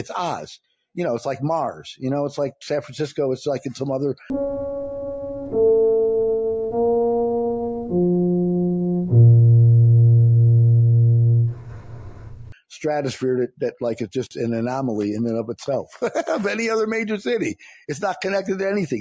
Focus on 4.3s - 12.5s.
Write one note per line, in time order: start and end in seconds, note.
4.30 5.50 C#4
5.51 6.71 A3
6.71 7.89 A#3
7.89 9.09 F3
9.10 11.50 A#2